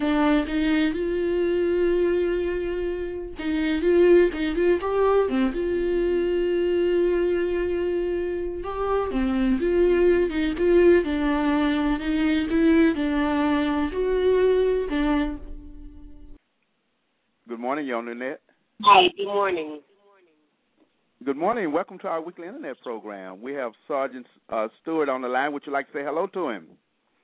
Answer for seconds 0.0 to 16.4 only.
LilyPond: \new Staff \with { instrumentName = "viola" } { \time 4/4 \tempo 4 = 125 d'4 dis'4 f'2~ | f'2. dis'4 | f'4 dis'8 f'8 g'4 c'8 f'8~ | f'1~ |
f'2 g'4 c'4 | f'4. dis'8 f'4 d'4~ | d'4 dis'4 e'4 d'4~ | d'4 fis'2 d'4 | }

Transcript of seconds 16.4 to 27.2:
Good morning, you on the net. Hi, good morning. Good morning. Welcome to our weekly internet program. We have Sergeant uh, Stewart on the line. Would you like to say hello to him?